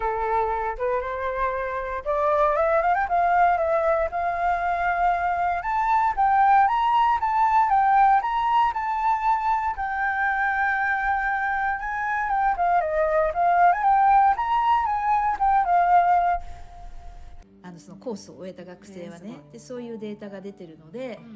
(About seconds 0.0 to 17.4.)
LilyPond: \new Staff \with { instrumentName = "flute" } { \time 4/4 \tempo 4 = 117 a'4. b'8 c''2 | d''4 e''8 f''16 g''16 f''4 e''4 | f''2. a''4 | g''4 ais''4 a''4 g''4 |
ais''4 a''2 g''4~ | g''2. gis''4 | g''8 f''8 dis''4 f''8. gis''16 g''4 | ais''4 gis''4 g''8 f''4. | }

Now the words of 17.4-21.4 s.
あのそのコースを終えた学生はねでそういうデータが出てるので、